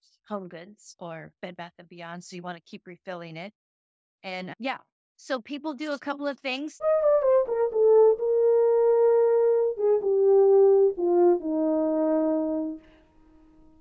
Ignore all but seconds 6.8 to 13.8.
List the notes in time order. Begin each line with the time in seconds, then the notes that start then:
6.80 D#5
7.03 D5
7.22 C5
7.47 A#4
7.72 A4
8.18 A#4
9.77 G#4
10.01 G4
10.97 F4
11.40 D#4